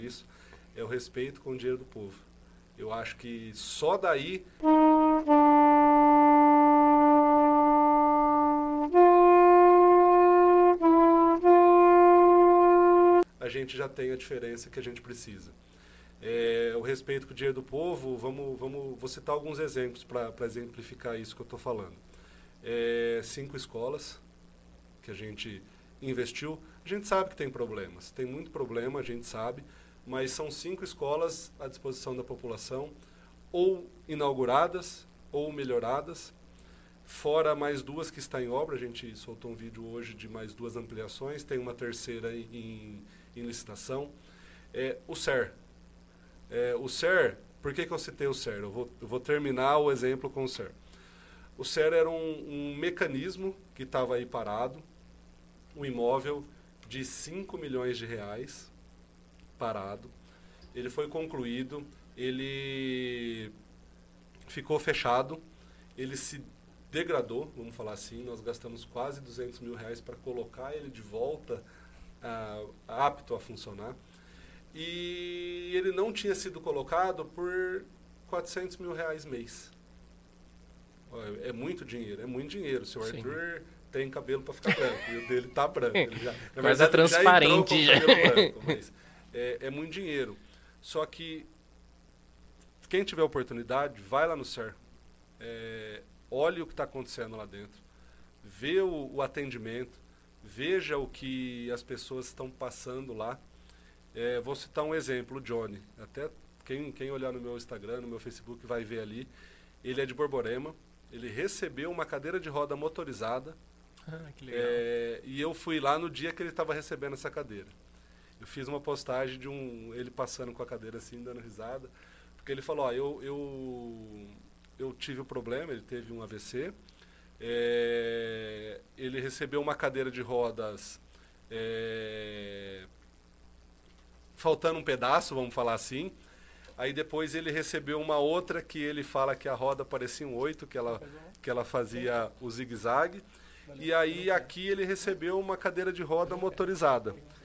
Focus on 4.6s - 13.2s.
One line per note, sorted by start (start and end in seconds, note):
4.60 5.22 D#4
5.22 8.90 D4
8.90 10.75 F4
10.77 11.39 E4
11.39 13.23 F4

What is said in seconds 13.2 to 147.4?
a gente já tem a diferença que a gente precisa. É, o respeito com o dinheiro do povo, vamos, vamos, vou citar alguns exemplos para exemplificar isso que eu estou falando. É, cinco escolas que a gente investiu. A gente sabe que tem problemas, tem muito problema, a gente sabe, mas são cinco escolas à disposição da população, ou inauguradas ou melhoradas, fora mais duas que está em obra. A gente soltou um vídeo hoje de mais duas ampliações, tem uma terceira em, em licitação. É, o SER. É, o SER, por que, que eu citei o SER? Eu vou, eu vou terminar o exemplo com o SER. O SER era um, um mecanismo que estava aí parado, um imóvel de 5 milhões de reais parado. Ele foi concluído, ele ficou fechado, ele se degradou, vamos falar assim. Nós gastamos quase 200 mil reais para colocar ele de volta uh, apto a funcionar. E ele não tinha sido colocado por 400 mil reais mês. É muito dinheiro, é muito dinheiro. O seu Arthur tem cabelo para ficar branco e o dele tá branco. Ele já, mas é transparente. Já. Branco, mas é, é, muito dinheiro. Só que quem tiver oportunidade, vai lá no SER. É, olhe o que está acontecendo lá dentro. Vê o, o, atendimento. Veja o que as pessoas estão passando lá. É, vou citar um exemplo, o Johnny. Até quem, quem olhar no meu Instagram, no meu Facebook, vai ver ali. Ele é de Borborema. Ele recebeu uma cadeira de roda motorizada ah, que legal. É, e eu fui lá no dia que ele estava recebendo essa cadeira. Eu fiz uma postagem de um ele passando com a cadeira assim, dando risada, porque ele falou, ó, eu eu eu tive o um problema, ele teve um AVC, é, ele recebeu uma cadeira de rodas é, faltando um pedaço, vamos falar assim. Aí depois ele recebeu uma outra que ele fala que a roda parecia um oito, que ela, que ela fazia o zigue-zague. E aí aqui ele recebeu uma cadeira de roda motorizada.